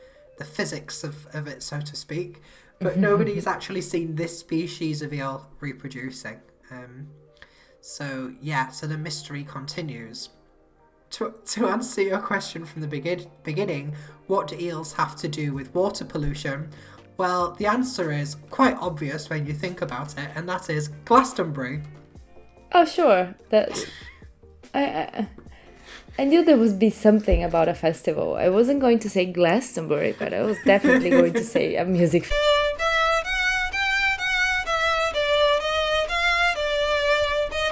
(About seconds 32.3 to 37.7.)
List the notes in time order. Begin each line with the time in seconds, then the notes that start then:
32.30 D5
32.78 E5
33.24 F#5
33.72 G5
34.17 F#5
34.66 E5
35.14 D5
35.59 D#5
36.08 F5
36.55 D5
37.51 D#5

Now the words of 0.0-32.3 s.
the physics of, of it, so to speak. But nobody's actually seen this species of eel reproducing. Um, so yeah, so the mystery continues. To, to answer your question from the begin- beginning, what do eels have to do with water pollution? Well, the answer is quite obvious when you think about it, and that is Glastonbury. Oh, sure. That I, I I knew there would be something about a festival. I wasn't going to say Glastonbury, but I was definitely going to say a music